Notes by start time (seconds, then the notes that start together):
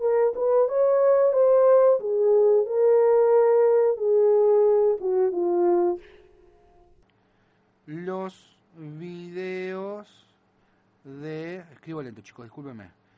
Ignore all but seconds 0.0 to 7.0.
0.00 A#4
0.35 B4
0.68 C#5
1.32 C5
1.99 G#4
2.65 A#4
3.97 G#4
5.00 F#4
5.32 F4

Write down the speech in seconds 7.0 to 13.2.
Los videos de. Escribo lento, chicos, discúlpenme.